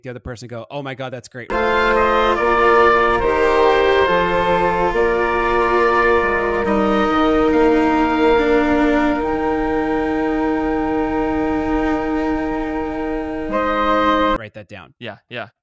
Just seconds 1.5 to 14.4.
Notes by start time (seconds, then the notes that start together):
1.50 A3 F4 C5 F5
1.95 D#5
2.35 A#3 A#4 D5
3.19 D#3 G4 C5
4.06 F3 F4 A4
4.92 A#3 A#4 D5
6.22 G#3
6.64 G3 D#4 D#5
7.09 D#3
7.52 A#3 F5
8.37 D4
9.20 D#3 D#4 G5
13.48 G#3 C5 D#5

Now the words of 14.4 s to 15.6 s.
Write that down." Yeah, yeah.